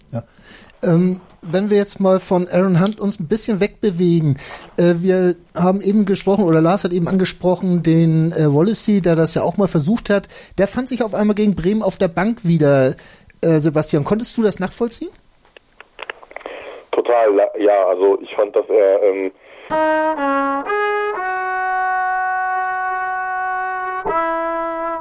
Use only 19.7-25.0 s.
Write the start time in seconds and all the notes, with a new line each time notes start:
19.70 D#4
20.16 C#4
20.66 G#4
21.15 F#4
24.08 E4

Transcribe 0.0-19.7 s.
Ja. Ähm, wenn wir jetzt mal von Aaron Hunt uns ein bisschen wegbewegen, äh, wir haben eben gesprochen, oder Lars hat eben angesprochen, den äh, Wallacey, der das ja auch mal versucht hat, der fand sich auf einmal gegen Bremen auf der Bank wieder. Äh, Sebastian, konntest du das nachvollziehen? Total, ja, also ich fand, dass er, ähm,